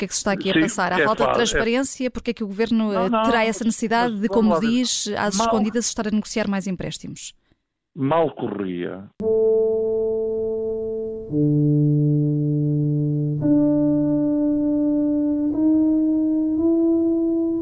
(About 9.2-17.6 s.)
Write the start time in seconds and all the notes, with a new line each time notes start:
9.20 A3
11.29 D3
13.41 D4
15.53 D#4
16.57 E4